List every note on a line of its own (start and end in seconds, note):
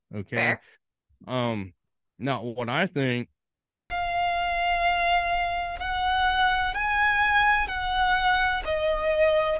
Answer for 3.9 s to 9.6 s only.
3.90 5.79 F5
5.79 6.74 F#5
6.74 7.67 G#5
7.67 8.63 F#5
8.64 9.59 D#5